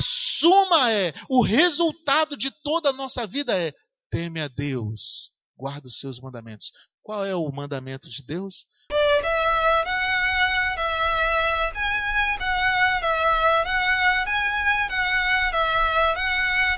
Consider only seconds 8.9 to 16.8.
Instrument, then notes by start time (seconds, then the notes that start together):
violin
8.90 D5
9.23 E5
9.84 F#5
10.76 E5
11.74 G#5
12.40 F#5
13.02 E5
13.65 F#5
14.26 G#5
14.89 F#5
15.52 E5
16.15 F#5